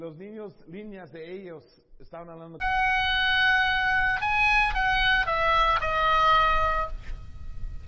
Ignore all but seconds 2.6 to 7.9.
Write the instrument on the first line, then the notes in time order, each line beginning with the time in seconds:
oboe
2.60 F#5
4.21 G#5
4.74 F#5
5.26 E5
5.80 D#5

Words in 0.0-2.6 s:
los niños, líneas de ellos, estaban hablando